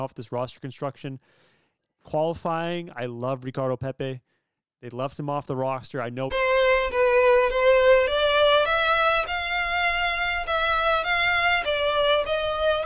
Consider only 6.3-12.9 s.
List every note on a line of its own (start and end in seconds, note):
6.31 6.90 C5
6.91 7.50 B4
7.50 8.07 C5
8.07 8.65 D5
8.65 9.25 E5
9.27 10.46 F5
10.46 11.04 E5
11.04 11.63 F5
11.65 12.24 D5
12.25 12.85 D#5